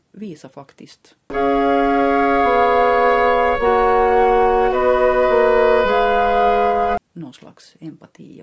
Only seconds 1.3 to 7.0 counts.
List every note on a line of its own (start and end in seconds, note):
1.30 2.43 C#4
1.30 3.56 G#4
1.30 4.71 C#5
1.30 3.58 F5
2.43 3.56 B3
3.59 4.71 A#3
3.59 5.84 F#4
3.59 4.72 F#5
4.71 5.27 B3
4.71 6.97 B4
4.71 5.86 D#5
5.29 5.84 A#3
5.84 6.97 G#3
5.84 6.97 G#4
5.84 6.97 F5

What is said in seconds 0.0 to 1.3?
visade faktiskt